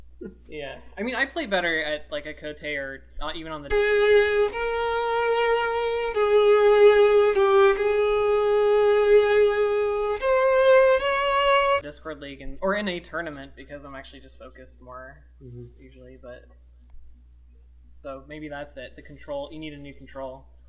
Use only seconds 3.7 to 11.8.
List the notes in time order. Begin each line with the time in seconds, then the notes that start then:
3.70 G#4
4.52 A#4
6.13 G#4
7.35 G4
7.76 G#4
10.20 C5
11.00 C#5